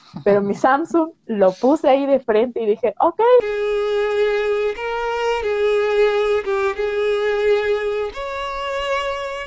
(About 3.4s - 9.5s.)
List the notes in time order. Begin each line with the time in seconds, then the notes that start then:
3.40 G#4
4.76 A#4
5.42 G#4
6.44 G4
6.76 G#4
8.13 C#5